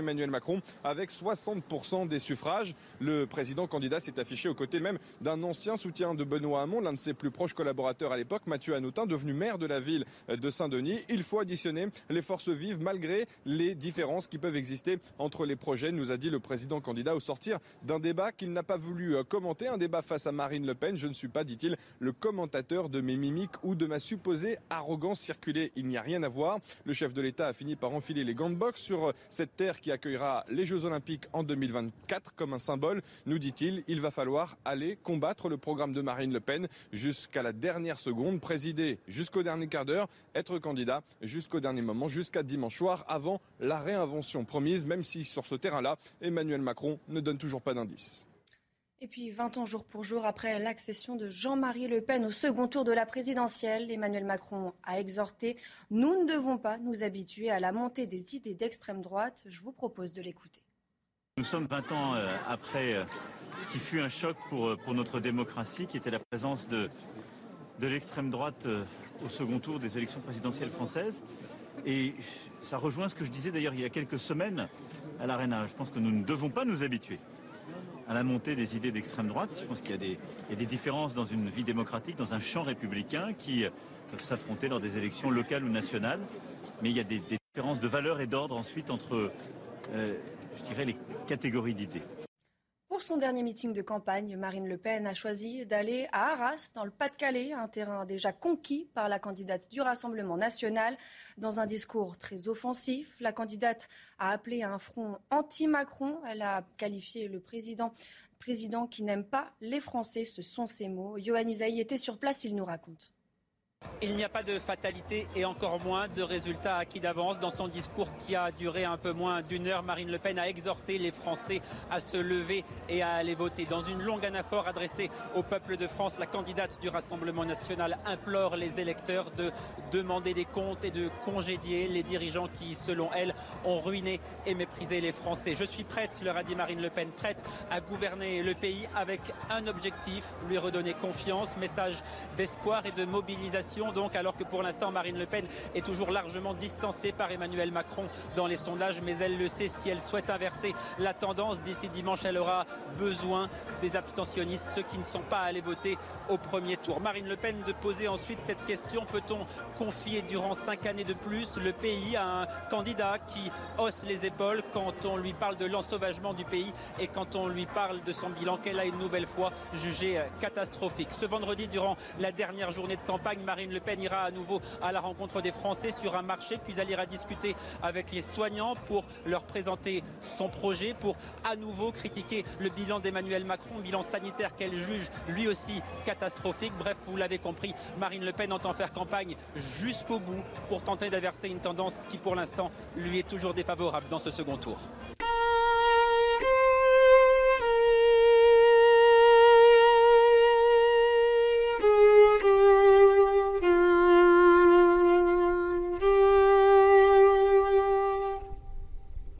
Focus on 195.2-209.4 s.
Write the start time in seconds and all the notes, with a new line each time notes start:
195.20 A#4
196.42 C5
197.59 A#4
201.81 G#4
202.41 G4
203.61 F4
205.99 G4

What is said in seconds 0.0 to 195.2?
Emmanuel Macron, avec 60% des suffrages. Le président candidat s'est affiché aux côtés même d'un ancien soutien de Benoît Hamon, l'un de ses plus proches collaborateurs à l'époque, Mathieu Hanotin, devenu maire de la ville de Saint-Denis. Il faut additionner les forces vives malgré les différences qui peuvent exister entre les projets, nous a dit le président candidat au sortir d'un débat qu'il n'a pas voulu euh, commenter un débat face à Marine Le Pen. Je ne suis pas, dit-il, le commentateur de mes mimiques ou de ma supposée arrogance circulée. Il n'y a rien à voir. Le chef de l'État a fini par enfiler les gants de boxe sur euh, cette terre qui accueillera les Jeux Olympiques en 2024 comme un symbole. Nous dit-il, il va falloir aller combattre le programme de Marine Le Pen jusqu'à la dernière seconde, présider jusqu'au dernier quart d'heure, être candidat jusqu'au dernier moment, jusqu'à dimanche soir, avant la réinvention promise, même si sur ce terrain-là, Emmanuel Macron ne donne toujours pas d'indice. Et puis 20 ans jour pour jour après l'accession de Jean-Marie Le Pen au second tour de la présidentielle, Emmanuel Macron a exhorté Nous ne devons pas nous habituer à la montée des idées d'extrême droite. Je vous propose de l'écouter. Nous sommes 20 ans euh, après euh, ce qui fut un choc pour, euh, pour notre démocratie, qui était la présence de, de l'extrême droite au second tour des élections présidentielles françaises. Et ça rejoint ce que je disais d'ailleurs il y a quelques semaines à l'Arena. Je pense que nous ne devons pas nous habituer à la montée des idées d'extrême droite. Je pense qu'il y, a des différences dans une vie démocratique, dans un champ républicain qui peuvent s'affronter lors des élections locales ou nationales. Mais il y a des, différences de valeur et d'ordre ensuite entre, euh, je dirais, les catégories d'idées. Pour son dernier meeting de campagne, Marine Le Pen a choisi d'aller à Arras, dans le Pas-de-Calais, un terrain déjà conquis par la candidate du Rassemblement national. Dans un discours très offensif, la candidate a appelé à un front anti-Macron. Elle a qualifié le président, président qui n'aime pas les Français. Ce sont ses mots. Johan Usaï était sur place, il nous raconte. Il n'y a pas de fatalité et encore moins de résultats acquis d'avance. Dans son discours qui a duré un peu moins d'une heure, Marine Le Pen a exhorté les Français à se lever et à aller voter. Dans une longue anaphore adressée au peuple de France, la candidate du Rassemblement national implore les électeurs de demander des comptes et de congédier les dirigeants qui, selon elle, ont ruiné et méprisé les Français. Je suis prête, leur a dit Marine Le Pen, prête à gouverner le pays avec un objectif, lui redonner confiance, message d'espoir et de mobilisation alors que pour l'instant Marine Le Pen est toujours largement distancée par Emmanuel Macron dans les sondages, mais elle le sait, si elle souhaite inverser la tendance d'ici dimanche, elle aura besoin des abstentionnistes, ceux qui ne sont pas allés voter au premier tour. Marine Le Pen de poser ensuite cette question, peut-on confier durant cinq années de plus le pays à un candidat qui hausse les épaules quand on lui parle de l'ensauvagement du pays et quand on lui parle de son bilan qu'elle a une nouvelle fois jugé catastrophique? Ce vendredi, durant la dernière journée de campagne, Marine Le le Pen ira à nouveau à la rencontre des Français sur un marché, puis elle ira discuter avec les soignants pour leur présenter son projet, pour à nouveau critiquer le bilan d'Emmanuel Macron, bilan sanitaire qu'elle juge lui aussi catastrophique. Bref, vous l'avez compris, Marine Le Pen entend faire campagne jusqu'au bout pour tenter d'inverser une tendance qui pour l'instant lui est toujours défavorable dans ce second tour.